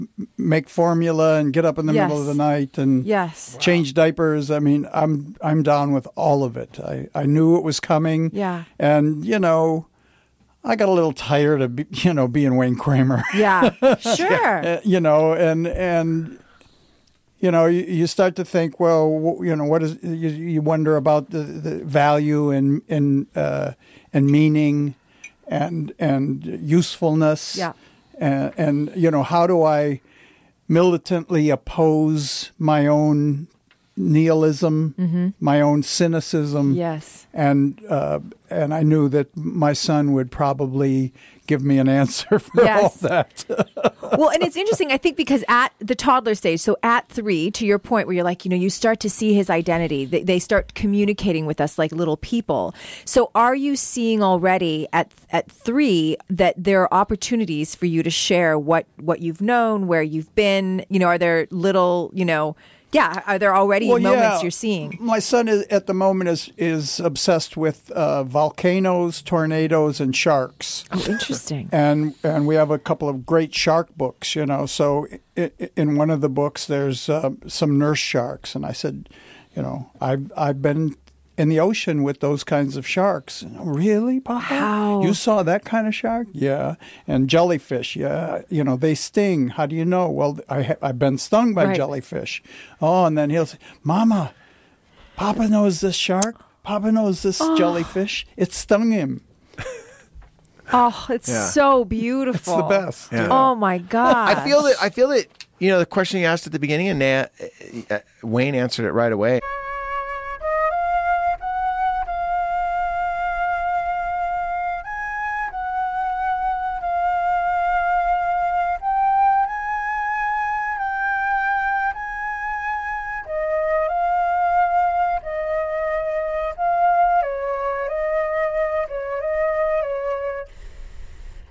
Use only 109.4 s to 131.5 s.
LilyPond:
\new Staff \with { instrumentName = "flute" } { \time 4/4 \tempo 4 = 91 cis''4. dis''8 f''4 fis''4 | f''1~ | f''16 gis''4 fis''2 f''8.~ | f''2~ f''16 g''4 gis''8.~ |
gis''4~ gis''16 g''4.~ g''16 gis''4~ | gis''4 dis''4 f''2 | dis''2 f''4 cis''4 | dis''4. cis''8 dis''4 cis''4 | }